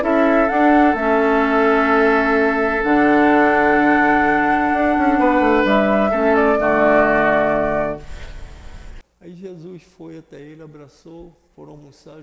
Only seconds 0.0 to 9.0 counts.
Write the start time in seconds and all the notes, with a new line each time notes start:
0.00 C#4 E4 A4 E5
0.48 D4 F#5
0.93 A3 C#4 E5
2.82 D3 D4 F#5
4.72 D4
4.97 C#4
5.19 B3 B4
5.40 A3
5.64 G3 E5
6.10 A3 C#4 A4
6.35 D5
6.57 D3 A3 F#4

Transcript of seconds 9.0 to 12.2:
Aí Jesus foi até ele, abraçou, foram almoçar